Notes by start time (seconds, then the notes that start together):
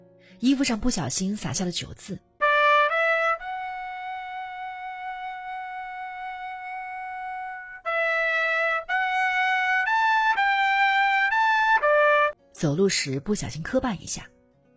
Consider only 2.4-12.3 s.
2.40 D5
2.89 E5
3.38 F#5
7.84 E5
8.88 F#5
9.86 A5
10.36 G5
11.30 A5
11.81 D5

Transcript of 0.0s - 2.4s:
衣服上不小心洒下了酒渍，